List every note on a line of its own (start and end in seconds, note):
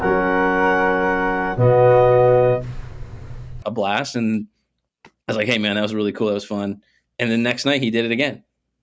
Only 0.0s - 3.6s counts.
0.00 1.57 F#3
0.00 1.56 C#4
0.00 1.55 A#4
0.00 1.57 F#5
1.55 2.61 B2
1.55 2.60 B3
1.55 2.60 F#4
1.55 2.62 D#5